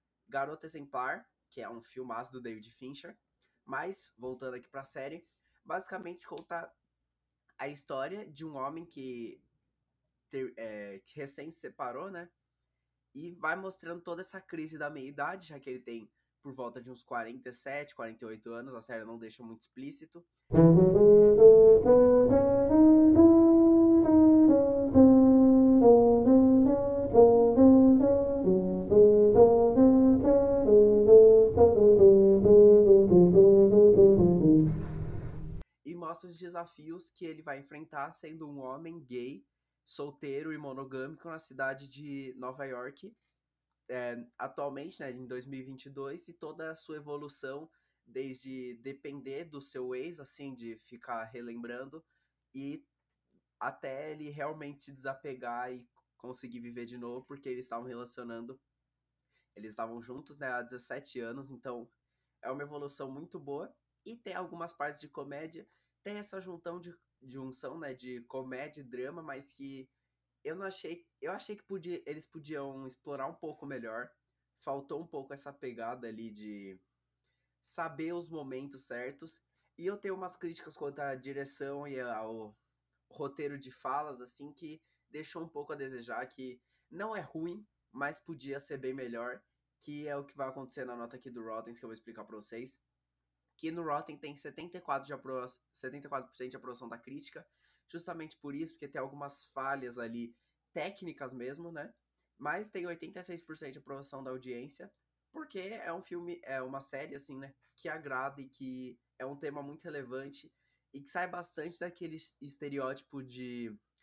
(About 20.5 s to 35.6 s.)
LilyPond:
\new Staff \with { instrumentName = "tuba" } { \time 4/4 \tempo 4 = 136 e8 fis8 gis4 a4 b4 | cis'4 dis'4 e'2 | dis'4 cis'4 c'2 | ais4 c'4 cis'4 ais4 |
c'4 cis'4 fis4 gis4 | ais4 c'4 cis'4 gis4 | a4 ais8 gis8 g4 gis4 | g8 f8 g4 gis8 g8 f8 dis8 | }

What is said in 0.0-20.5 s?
Garota Exemplar, que é um filmaço do David Fincher. Mas, voltando aqui pra série, basicamente conta a história de um homem que, ter- é, que recém se separou, né? E vai mostrando toda essa crise da meia-idade, já que ele tem por volta de uns 47, 48 anos, a série não deixa muito explícito,